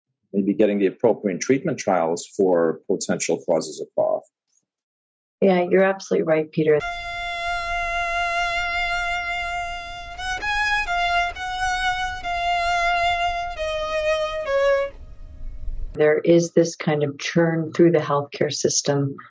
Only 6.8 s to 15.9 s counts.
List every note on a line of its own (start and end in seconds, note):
6.80 10.17 F5
10.17 10.39 F#5
10.41 10.86 G#5
10.86 11.31 F5
11.35 12.23 F#5
12.23 13.56 F5
13.56 14.45 D#5
14.45 14.90 C#5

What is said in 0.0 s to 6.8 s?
maybe getting the appropriate treatment trials for potential causes of cough? Yeah, you're absolutely right, Peter.